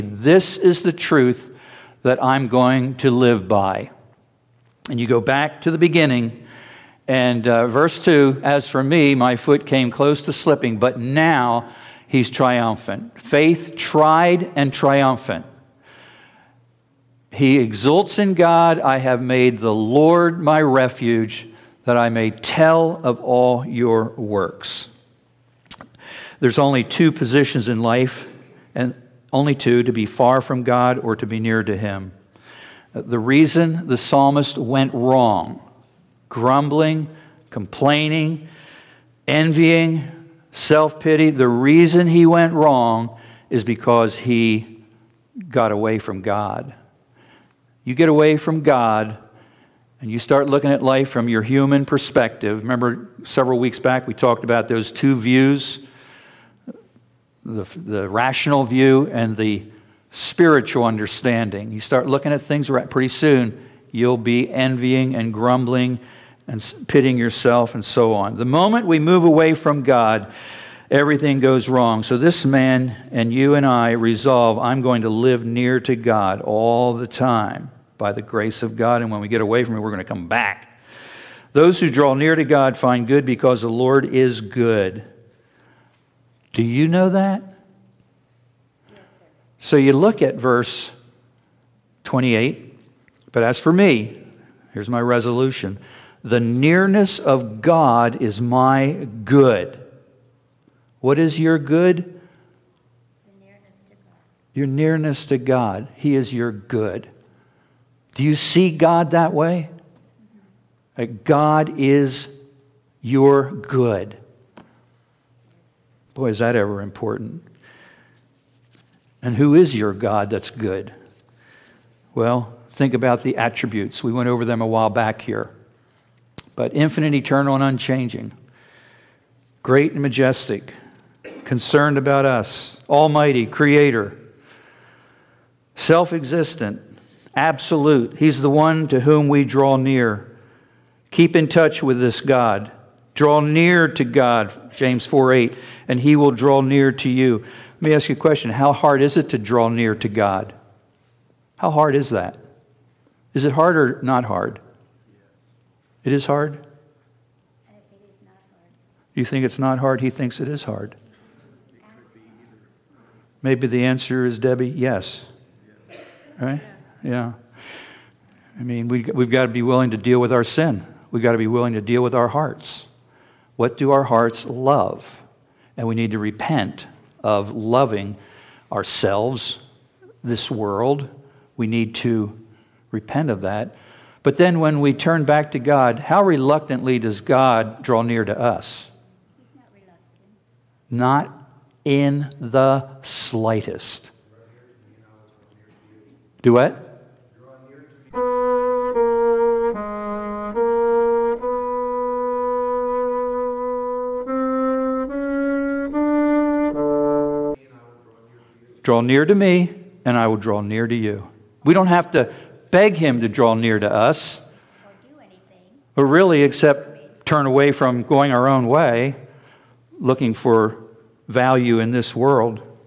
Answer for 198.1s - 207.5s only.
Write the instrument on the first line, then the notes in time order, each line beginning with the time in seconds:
bassoon
198.13 B3
198.93 A#3
199.73 G#3
200.54 A#3
201.39 B3
204.25 C4
205.07 C#4
205.92 D4
206.73 D3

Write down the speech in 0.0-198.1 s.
This is the truth that I'm going to live by. And you go back to the beginning and uh, verse 2 As for me, my foot came close to slipping, but now he's triumphant. Faith tried and triumphant. He exults in God. I have made the Lord my refuge, that I may tell of all your works. There's only two positions in life, and only two to be far from God or to be near to Him. The reason the psalmist went wrong grumbling, complaining, envying, self pity. The reason he went wrong is because he got away from God. You get away from God and you start looking at life from your human perspective. Remember, several weeks back we talked about those two views the, the rational view and the spiritual understanding. You start looking at things right pretty soon, you'll be envying and grumbling and pitting yourself and so on. The moment we move away from God, everything goes wrong. So this man and you and I resolve I'm going to live near to God all the time by the grace of God. And when we get away from it, we're going to come back. Those who draw near to God find good because the Lord is good. Do you know that? So you look at verse 28. But as for me, here's my resolution the nearness of God is my good. What is your good? Your nearness to God. He is your good. Do you see God that way? God is your good. Boy, is that ever important. And who is your God that's good? Well, think about the attributes. We went over them a while back here but infinite, eternal, and unchanging. Great and majestic, concerned about us, almighty, creator, self existent, absolute. He's the one to whom we draw near. Keep in touch with this God. Draw near to God, James 4 8, and he will draw near to you. Let me ask you a question How hard is it to draw near to God? How hard is that? Is it hard or not hard? It is hard? You think it's not hard? He thinks it is hard. Maybe the answer is, Debbie, yes. Right? Yeah. I mean, we, we've got to be willing to deal with our sin. We've got to be willing to deal with our hearts. What do our hearts love? And we need to repent of loving ourselves, this world. We need to repent of that. But then when we turn back to God, how reluctantly does God draw near to us? Not, not in the slightest. Do what?